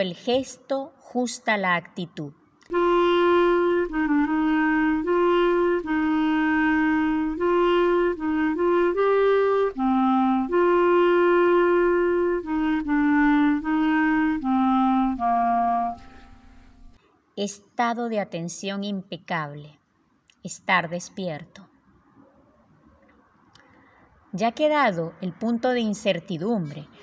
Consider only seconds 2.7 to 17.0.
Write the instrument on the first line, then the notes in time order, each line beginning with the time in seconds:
clarinet
2.70 F4
3.89 D#4
4.07 D4
4.26 D#4
5.03 F4
5.83 D#4
7.37 F4
8.15 D#4
8.55 F4
8.93 G4
9.75 C4
10.49 F4
12.42 D#4
12.84 D4
13.61 D#4
14.39 C4
15.16 A#3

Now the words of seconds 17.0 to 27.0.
Estado de atención impecable. Estar despierto. Ya quedado el punto de incertidumbre